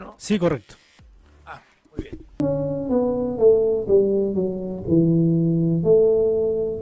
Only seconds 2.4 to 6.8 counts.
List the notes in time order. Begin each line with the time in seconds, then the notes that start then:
2.40 C#4
2.89 B3
3.38 A3
3.88 G3
4.34 F#3
4.87 E3
5.83 A3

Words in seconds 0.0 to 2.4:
no? Sí, correcto. Ah, muy bien.